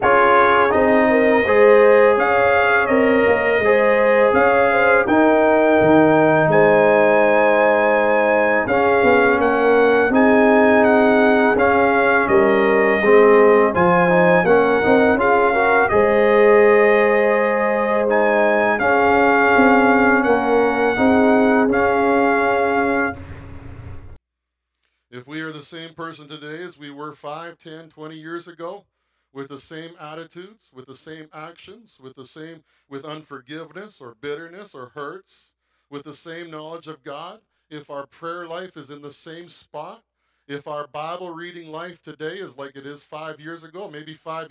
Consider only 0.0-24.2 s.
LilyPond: <<
  \new Staff \with { instrumentName = "trumpet" } { \time 4/4 \tempo 4 = 83 cis''4 dis''2 f''4 | dis''2 f''4 g''4~ | g''4 gis''2. | f''4 fis''4 gis''4 fis''4 |
f''4 dis''2 gis''4 | fis''4 f''4 dis''2~ | dis''4 gis''4 f''2 | fis''2 f''2 | }
  \new Staff \with { instrumentName = "horn" } { \time 4/4 gis'4. ais'8 c''4 cis''4~ | cis''4 c''4 cis''8 c''8 ais'4~ | ais'4 c''2. | gis'4 ais'4 gis'2~ |
gis'4 ais'4 gis'4 c''4 | ais'4 gis'8 ais'8 c''2~ | c''2 gis'2 | ais'4 gis'2. | }
  \new Staff \with { instrumentName = "trombone" } { \time 4/4 f'4 dis'4 gis'2 | ais'4 gis'2 dis'4~ | dis'1 | cis'2 dis'2 |
cis'2 c'4 f'8 dis'8 | cis'8 dis'8 f'8 fis'8 gis'2~ | gis'4 dis'4 cis'2~ | cis'4 dis'4 cis'2 | }
  \new Staff \with { instrumentName = "tuba" } { \time 4/4 cis'4 c'4 gis4 cis'4 | c'8 ais8 gis4 cis'4 dis'4 | dis4 gis2. | cis'8 b8 ais4 c'2 |
cis'4 g4 gis4 f4 | ais8 c'8 cis'4 gis2~ | gis2 cis'4 c'4 | ais4 c'4 cis'2 | }
>>